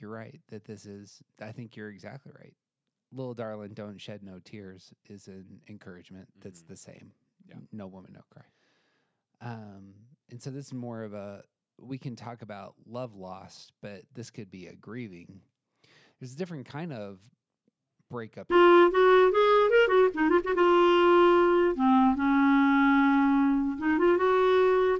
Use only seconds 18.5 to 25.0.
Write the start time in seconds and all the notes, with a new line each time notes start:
18.50 F4
18.91 F#4
19.31 G#4
19.70 A#4
19.88 F#4
20.14 D#4
20.29 F4
20.43 F#4
20.54 F4
21.75 C4
22.15 C#4
23.78 D#4
23.98 F4
24.17 F#4